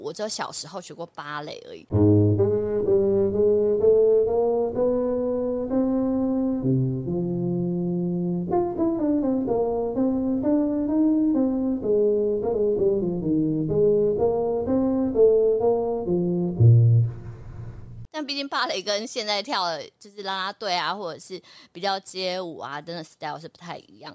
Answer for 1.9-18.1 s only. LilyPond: \new Staff \with { instrumentName = "tuba" } { \time 4/4 \tempo 4 = 127 gis,4 gis4 g4 gis4 | a4 ais4 b2 | c'2 c4 f4~ | f2 f'8 e'8 d'8 c'8 |
ais4 c'4 d'4 dis'4 | c'4 gis4~ gis16 ais16 gis8 g8 f8 | dis4 gis4 ais4 c'4 | a4 ais4 f4 ais,4 | }